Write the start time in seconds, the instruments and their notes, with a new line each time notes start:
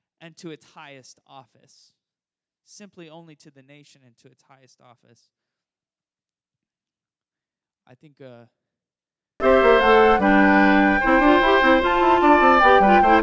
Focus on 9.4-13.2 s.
9.40 bassoon C4, clarinet G4, oboe C5, flute E5
9.62 bassoon A#3
9.80 bassoon A3, clarinet A4, flute F#5
10.18 bassoon G3, clarinet D4, oboe B4, flute G5
11.00 bassoon C4, clarinet E4, oboe C5
11.19 bassoon D4, clarinet F4
11.41 bassoon E4, clarinet G4
11.61 bassoon C4, clarinet E4
11.80 clarinet F4, bassoon F4, flute A5
12.00 bassoon E4
12.21 bassoon D4, oboe D5
12.40 bassoon C4
12.59 bassoon B3, clarinet G4, flute G5
12.79 bassoon G3, clarinet F4, oboe B4
13.02 bassoon A3, clarinet E4, oboe C5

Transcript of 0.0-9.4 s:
and to its highest office. Simply only to the nation and to its highest office. I think uh,